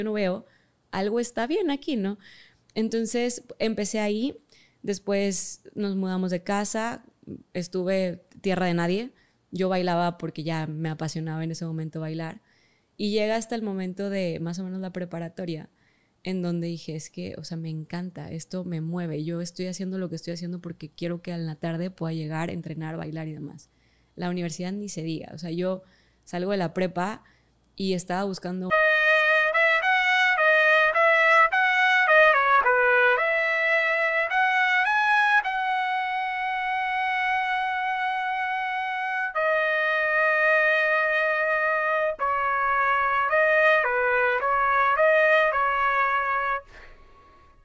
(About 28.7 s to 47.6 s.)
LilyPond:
\new Staff \with { instrumentName = "trumpet" } { \time 4/4 \tempo 4 = 107 dis''4. e''8 fis''4 dis''4 | e''4 fis''4 dis''8 cis''8 b'4 | e''2 fis''4 gis''4 | fis''1~ |
fis''2. dis''4~ | dis''1 | cis''2 dis''4 b'4 | cis''4 dis''4 cis''2 | }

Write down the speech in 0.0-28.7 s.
no veo, algo está bien aquí, ¿no? Entonces empecé ahí, después nos mudamos de casa, estuve tierra de nadie, yo bailaba porque ya me apasionaba en ese momento bailar y llega hasta el momento de más o menos la preparatoria en donde dije, es que, o sea, me encanta, esto me mueve, yo estoy haciendo lo que estoy haciendo porque quiero que en la tarde pueda llegar, entrenar, bailar y demás. La universidad ni se diga, o sea, yo salgo de la prepa y estaba buscando